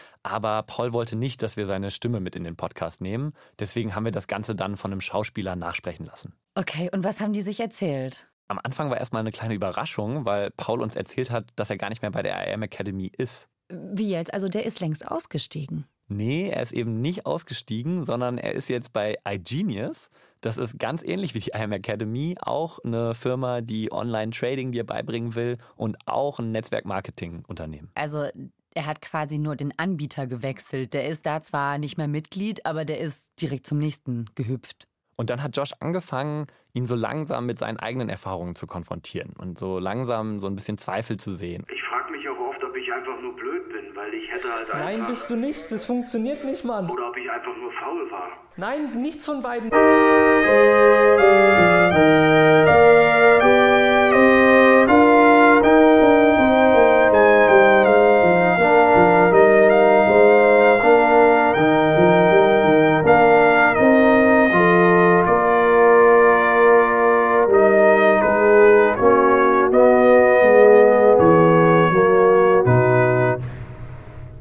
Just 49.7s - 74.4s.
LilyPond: <<
  \new Staff \with { instrumentName = "trumpet" } { \time 4/4 \tempo 4 = 81 dis''2 f''4 g''4 | f''4 g''4 dis''4 f''4 | g''2 gis''8 g''8 f''4~ | f''4 dis''8 f''2~ f''8 |
g''2 f''4 dis''4~ | dis''4 d''2. | dis''4 b'4 cis''4 dis''4~ | dis''4 cis''2 b'4 | }
  \new Staff \with { instrumentName = "horn" } { \time 4/4 ais'4 c''4 d''4 dis''4 | d''2 c''4 ais'4~ | ais'4 c''2. | ais'2 c''4 ais'4~ |
ais'1 | a'4 ais'2.~ | ais'4 gis'4 fis'2 | gis'2 fis'2 | }
  \new Staff \with { instrumentName = "trombone" } { \time 4/4 g'4 gis'2 ais'4~ | ais'4 g'2 f'4 | dis'1 | d'4 dis'2 d'4 |
dis'2 d'4 dis'4 | f'1 | dis'2 cis'4 b4~ | b2 ais4 dis'4 | }
  \new Staff \with { instrumentName = "tuba" } { \time 4/4 dis'4 gis4 g8 f8 dis4 | ais4 b4 c'4 d'4 | dis'8 d'8 c'8 ais8 gis8 g8 gis8 f8 | ais8 f8 g4 gis4 ais4 |
dis8 f8 g8 dis8 ais4 c'4 | f4 ais2. | g4 gis4 ais4 b4 | gis4 e4 fis4 b,4 | }
>>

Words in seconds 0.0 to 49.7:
aber Paul wollte nicht, dass wir seine Stimme mit in den Podcast nehmen. Deswegen haben wir das Ganze dann von einem Schauspieler nachsprechen lassen. Okay, und was haben die sich erzählt? Am Anfang war erstmal eine kleine Überraschung, weil Paul uns erzählt hat, dass er gar nicht mehr bei der IM Academy ist. Wie jetzt? Also der ist längst ausgestiegen. Nee, er ist eben nicht ausgestiegen, sondern er ist jetzt bei iGenius. Das ist ganz ähnlich wie die IM Academy, auch eine Firma, die Online-Trading dir beibringen will und auch ein Netzwerk-Marketing-Unternehmen. Also er hat quasi nur den Anbieter gewechselt. Der ist da zwar nicht mehr Mitglied, aber der ist direkt zum nächsten gehüpft. Und dann hat Josh angefangen, ihn so langsam mit seinen eigenen Erfahrungen zu konfrontieren und so langsam so ein bisschen Zweifel zu sehen. Ich frage mich auch oft, ob ich einfach nur blöd bin, weil ich hätte halt Nein, einfach... bist du nicht. Das funktioniert nicht, Mann. Oder ob ich einfach nur faul war. Nein, nichts von beiden.